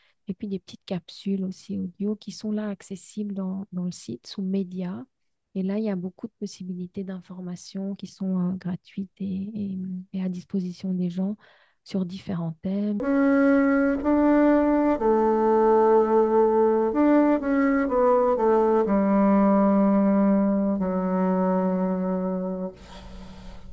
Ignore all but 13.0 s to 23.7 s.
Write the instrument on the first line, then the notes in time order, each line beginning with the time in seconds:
bassoon
13.00 C#4
14.02 D4
14.99 A3
16.92 D4
17.40 C#4
17.87 B3
18.36 A3
18.85 G3
20.78 F#3